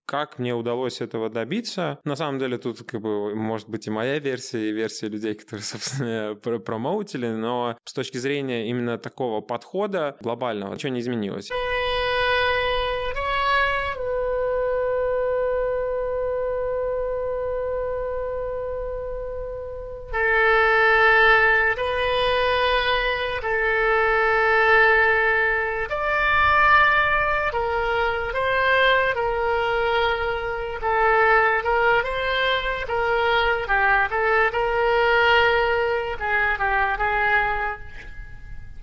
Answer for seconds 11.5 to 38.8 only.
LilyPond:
\new Staff \with { instrumentName = "oboe" } { \time 4/4 \tempo 4 = 73 b'2 cis''4 b'4~ | b'1~ | b'2~ b'8 a'4.~ | a'8 b'2 a'4.~ |
a'4. d''2 ais'8~ | ais'8 c''4 ais'2 a'8~ | a'8 ais'8 c''4 ais'4 g'8 a'8 | ais'2 gis'8 g'8 gis'4 | }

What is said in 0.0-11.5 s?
Как мне удалось этого добиться? На самом деле тут как бы может быть и моя версия, и версия людей, которые, собственно, промоутили, но с точки зрения именно такого подхода глобального ничего не изменилось.